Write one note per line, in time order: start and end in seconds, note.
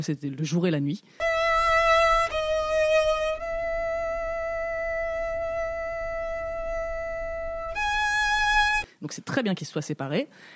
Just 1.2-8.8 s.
1.20 2.29 E5
2.31 3.39 D#5
3.39 7.75 E5
7.75 8.84 G#5